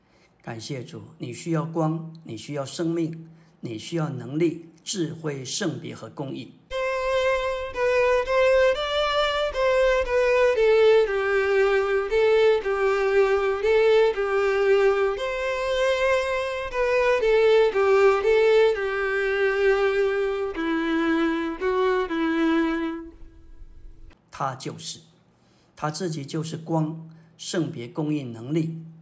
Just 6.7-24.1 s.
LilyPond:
\new Staff \with { instrumentName = "violin" } { \time 4/4 \tempo 4 = 117 c''2 b'4 c''4 | d''4. c''4 b'4 a'8~ | a'8 g'2 a'4 g'8~ | g'4. a'4 g'4.~ |
g'8 c''2. b'8~ | b'8 a'4 g'4 a'4 g'8~ | g'2. e'4~ | e'4 fis'4 e'2 | }